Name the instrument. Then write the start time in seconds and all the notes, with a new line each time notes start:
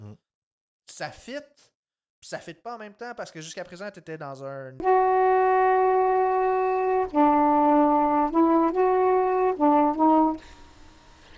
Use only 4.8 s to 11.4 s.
saxophone
4.80 F#4
7.10 D4
8.30 E4
8.71 F#4
9.56 D4
9.95 D#4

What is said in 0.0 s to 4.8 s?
Mm. Ça fit, puis ça fit pas en même temps parce que jusqu'à présent, tu étais dans un